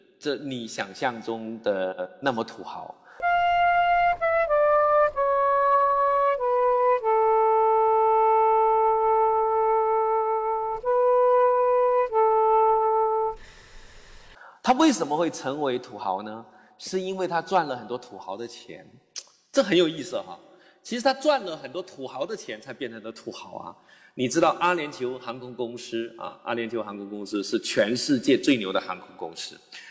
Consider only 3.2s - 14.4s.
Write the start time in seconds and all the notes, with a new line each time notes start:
3.20 F5
4.20 E5
4.47 D5
5.14 C#5
6.37 B4
7.00 A4
10.82 B4
12.09 A4